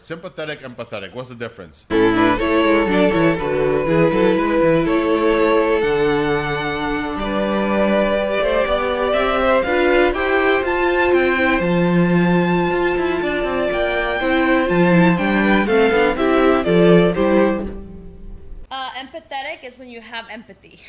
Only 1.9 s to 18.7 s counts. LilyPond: <<
  \new Staff \with { instrumentName = "violin" } { \time 4/4 \tempo 4 = 122 a'8 b'8 cis''4 d''8 cis''8 b'4~ | b'2 cis''2 | fis''2~ fis''8. d''4~ d''16~ | d''2~ d''8. e''4 f''16~ |
f''8. g''4 a''4 g''4 a''16~ | a''1 | g''2 a''4 g''4 | f''4 e''4 d''4 c''4 | }
  \new Staff \with { instrumentName = "violin" } { \time 4/4 e'4 a'2. | gis'8 a'8 b'4 a'2~ | a'2~ a'8. b'4~ b'16~ | b'4~ b'16 c''8 d''4. c''8 b'16~ |
b'8. c''2.~ c''16~ | c''2. d''4~ | d''4 c''2~ c''8 b'8 | a'4 g'4 a'4 g'4 | }
  \new Staff \with { instrumentName = "viola" } { \time 4/4 cis'8 d'8 e'4 d'8 e'8 fis'4 | e'1 | d'1~ | d'8. g'2. f'16~ |
f'8. g'4 f'4. e'8 f'16~ | f'1~ | f'4 e'4 f'8 e'8 d'4 | c'8 d'8 e'4 f'4 e'4 | }
  \new Staff \with { instrumentName = "cello" } { \time 4/4 a,4 a8 gis8 fis8 e8 d4 | e8 fis8 gis8 e8 a2 | d2~ d8. g4~ g16~ | g4~ g16 a8 b4 c'4 d'16~ |
d'8. e'4 f'4 c'4 f16~ | f2 f'8 e'8 d'8 c'8 | ais4 c'4 f4 g4 | a8 b8 c'4 f4 g4 | }
>>